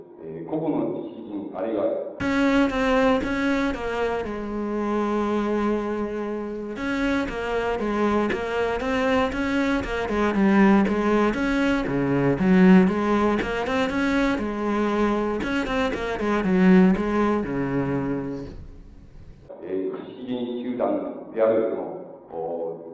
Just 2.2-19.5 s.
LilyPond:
\new Staff \with { instrumentName = "cello" } { \time 4/4 \tempo 4 = 118 cis'4 c'4 cis'4 ais4 | gis1~ | gis4 cis'4 ais4 gis4 | ais4 c'4 cis'4 ais8 gis8 |
g4 gis4 cis'4 cis4 | fis4 gis4 ais8 c'8 cis'4 | gis2 cis'8 c'8 ais8 gis8 | fis4 gis4 cis2 | }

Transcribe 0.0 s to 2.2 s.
えー、個々の知識人、あるいは、